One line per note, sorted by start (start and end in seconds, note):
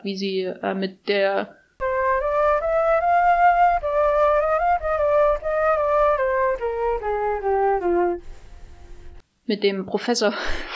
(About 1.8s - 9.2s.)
1.80 2.20 C5
2.20 2.60 D5
2.61 3.00 E5
3.00 3.80 F5
3.82 4.40 D5
4.40 4.59 D#5
4.59 4.79 F5
4.80 4.98 D#5
4.98 5.38 D5
5.42 5.77 D#5
5.77 6.17 D5
6.17 6.57 C5
6.59 6.99 A#4
7.01 7.41 G#4
7.41 7.80 G4
7.80 8.20 F4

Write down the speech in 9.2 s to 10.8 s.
mit dem Professor,